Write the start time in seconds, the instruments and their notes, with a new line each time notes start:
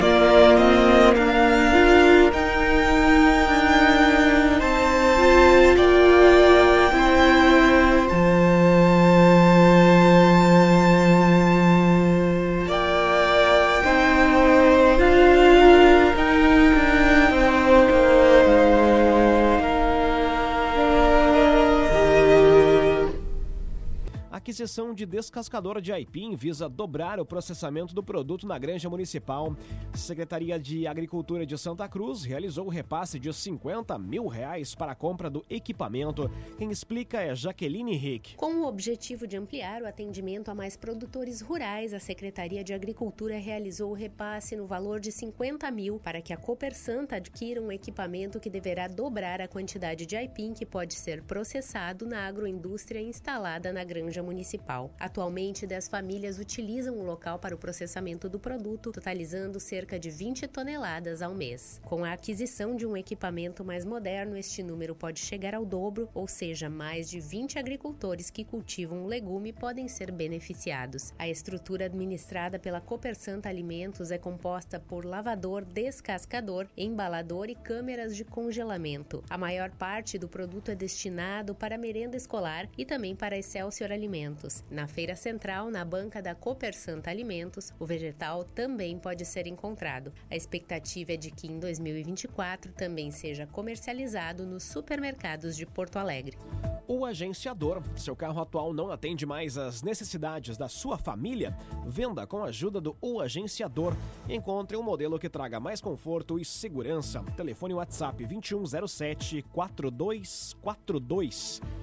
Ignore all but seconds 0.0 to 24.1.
0.00 viola A#3, cello A#3, violin F4 D5
0.56 cello C4, violin D#5
1.14 cello D4, violin A#4 F5
1.73 viola F4
2.31 viola D#4, cello D#4, violin G5
3.46 cello D4
4.59 cello C4, violin C5 A5
5.17 viola F4
5.76 cello A#3, violin D5 G5
6.91 cello C4, viola E4, violin C5
8.06 cello F3, viola F4, violin A5
12.66 cello A#3, violin D5 G5
13.83 cello C4, viola D#4, violin C5
14.98 cello D4, viola F4, violin F5
15.59 violin A#4
16.15 cello D#4, viola D#4, violin G5
16.74 cello D4
17.30 cello C4, violin C5
17.90 cello A#3
18.45 cello G#3, violin F5
19.58 cello A#3, violin A#4
20.75 viola D4
21.32 violin D#5
21.90 cello D#3, viola G4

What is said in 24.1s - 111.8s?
A aquisição de descascador de aipim visa dobrar o processamento do produto na granja municipal. Secretaria de Agricultura de Santa Cruz realizou o repasse de 50 mil reais para a compra do equipamento. Quem explica é Jaqueline Rick. Com o objetivo de ampliar o atendimento a mais produtores rurais, a Secretaria de Agricultura realizou o repasse no valor de 50 mil para que a Cooper Santa adquira um equipamento que deverá dobrar a quantidade de aipim que pode ser processado na agroindústria instalada na granja municipal. Atualmente, 10 famílias utilizam o local para o processamento do produto, totalizando cerca de 20 toneladas ao mês. Com a aquisição de um equipamento mais moderno, este número pode chegar ao dobro, ou seja, mais de 20 agricultores que cultivam o legume podem ser beneficiados. A estrutura administrada pela Copersanta Alimentos é composta por lavador, descascador, embalador e câmeras de congelamento. A maior parte do produto é destinado para merenda escolar e também para Excelsior Alimentos. Na feira central, na banca da Cooper Santa Alimentos, o vegetal também pode ser encontrado. A expectativa é de que em 2024 também seja comercializado nos supermercados de Porto Alegre. O agenciador. Seu carro atual não atende mais às necessidades da sua família? Venda com a ajuda do O Agenciador. Encontre um modelo que traga mais conforto e segurança. Telefone WhatsApp 2107 4242.